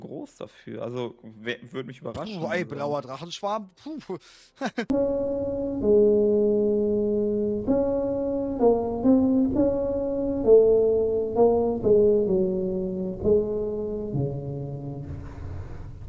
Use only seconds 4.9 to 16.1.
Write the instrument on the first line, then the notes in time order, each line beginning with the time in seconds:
tuba
4.90 C#4
5.81 G#3
7.67 C#4
8.59 A#3
9.03 C4
9.54 C#4
10.44 A3
11.35 A#3
11.83 G#3
12.26 F#3
13.23 G#3
14.13 C#3